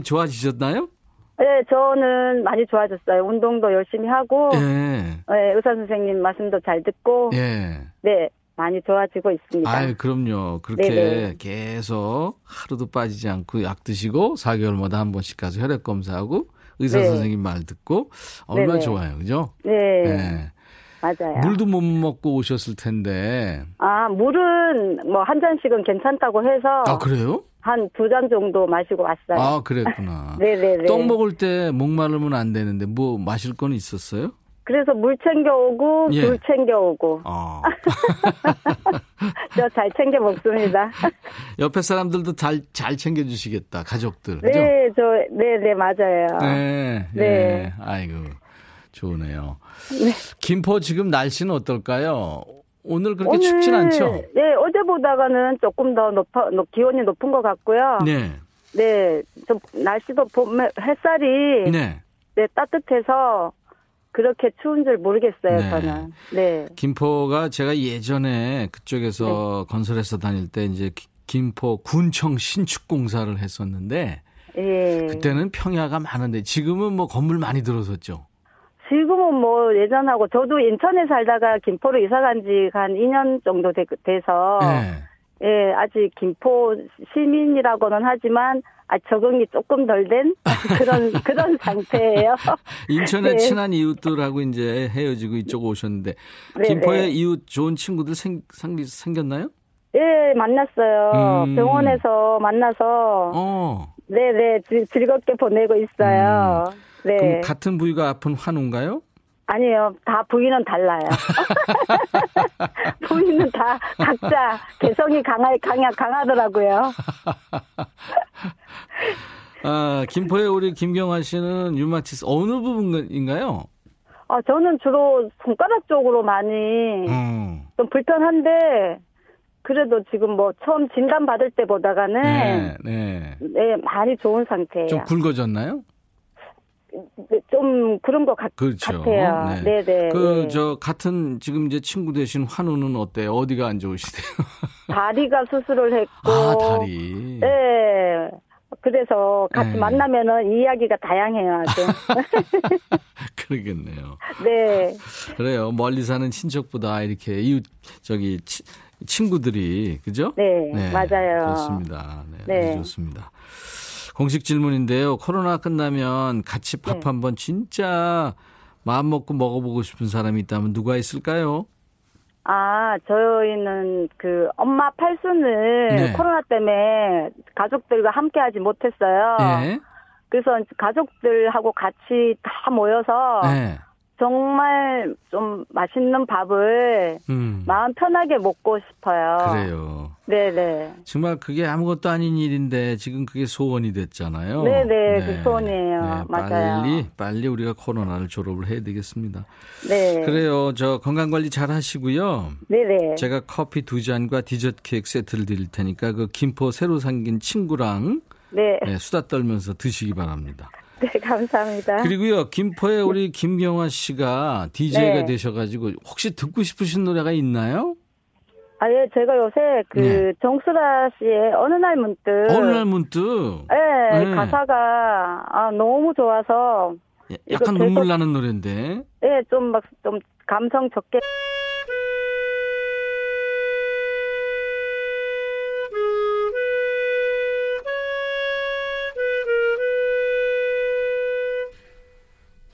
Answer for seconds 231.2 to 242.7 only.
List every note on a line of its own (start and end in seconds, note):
231.20 231.85 C#5
231.87 235.91 B4
235.91 236.51 G#4
236.51 237.80 B4
237.84 239.13 C#5
239.15 239.45 B4
239.45 239.77 A#4
239.77 241.70 B4